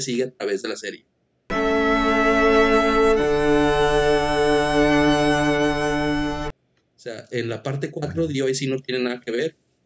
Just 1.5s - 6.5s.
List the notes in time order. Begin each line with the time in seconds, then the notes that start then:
1.50 A3 C#4 A4 E5
3.16 D3 D4 F#5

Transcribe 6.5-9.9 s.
O sea, en la parte 4 Dio ahí sí no tiene nada que ver.